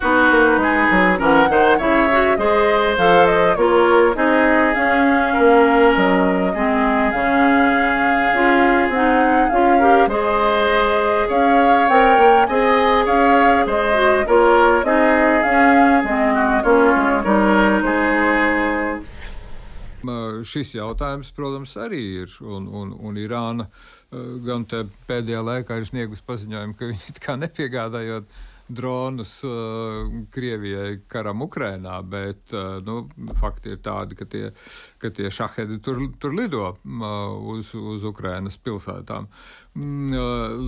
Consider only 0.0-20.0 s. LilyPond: <<
  \new Staff \with { instrumentName = "flute" } { \time 4/4 \tempo 4 = 101 b'2 fis''4 e''4 | dis''4 f''8 dis''8 cis''4 dis''4 | f''2 dis''2 | f''2. fis''4 |
f''4 dis''2 f''4 | g''4 gis''4 f''4 dis''4 | cis''4 dis''4 f''4 dis''4 | cis''2 c''2 | }
  \new Staff \with { instrumentName = "oboe" } { \time 4/4 fis'4 gis'4 ais'8 c''8 cis''4 | c''2 ais'4 gis'4~ | gis'4 ais'2 gis'4~ | gis'1~ |
gis'8 ais'8 c''2 cis''4~ | cis''4 dis''4 cis''4 c''4 | ais'4 gis'2~ gis'8 fis'8 | f'4 ais'4 gis'2 | }
  \new Staff \with { instrumentName = "clarinet" } { \time 4/4 dis'2 cis'8 dis'8 e'8 fis'8 | gis'4 a'4 f'4 dis'4 | cis'2. c'4 | cis'2 f'4 dis'4 |
f'8 g'8 gis'2. | ais'4 gis'2~ gis'8 fis'8 | f'4 dis'4 cis'4 c'4 | cis'4 dis'2. | }
  \new Staff \with { instrumentName = "bassoon" } { \time 4/4 b8 ais8 gis8 fis8 e8 dis8 cis4 | gis4 f4 ais4 c'4 | cis'4 ais4 fis4 gis4 | cis2 cis'4 c'4 |
cis'4 gis2 cis'4 | c'8 ais8 c'4 cis'4 gis4 | ais4 c'4 cis'4 gis4 | ais8 gis8 g4 gis2 | }
>>